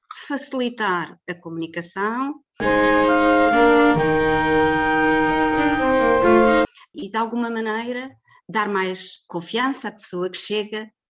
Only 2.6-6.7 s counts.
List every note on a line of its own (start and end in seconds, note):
2.60 3.50 G#3
2.60 3.51 D#4
2.60 3.52 C5
2.60 3.05 G#5
3.07 3.97 F5
3.51 3.95 A#3
3.51 3.97 D4
3.51 5.78 A#4
3.95 5.28 D#3
3.95 6.22 D#4
3.95 6.22 G5
5.28 5.51 D#4
5.57 5.78 D4
5.78 5.99 C4
5.78 6.65 C5
5.99 6.21 A#3
6.22 6.65 A3
6.22 6.44 F4
6.22 6.65 F5
6.45 6.65 D#4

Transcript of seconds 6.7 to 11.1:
e, de alguma maneira, dar mais confiança à pessoa que chega,